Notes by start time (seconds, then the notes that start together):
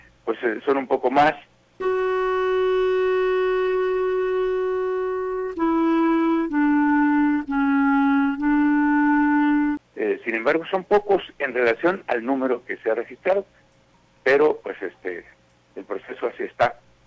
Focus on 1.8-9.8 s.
1.80 F#4
5.56 E4
6.49 D4
7.47 C#4
8.37 D4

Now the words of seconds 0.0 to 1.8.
pues son un poco más.